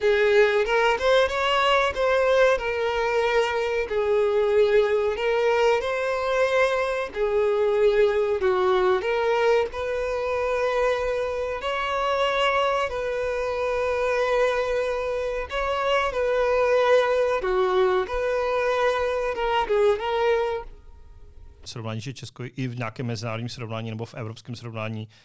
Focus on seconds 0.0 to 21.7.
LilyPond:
\new Staff \with { instrumentName = "violin" } { \time 4/4 \tempo 4 = 93 gis'4 ais'8 c''8 cis''4 c''4 | ais'2 gis'2 | ais'4 c''2 gis'4~ | gis'4 fis'4 ais'4 b'4~ |
b'2 cis''2 | b'1 | cis''4 b'2 fis'4 | b'2 ais'8 gis'8 ais'4 | }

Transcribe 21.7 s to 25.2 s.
srovnání, že Česko i v nějakém mezinárodním srovnání nebo v evropském srovnání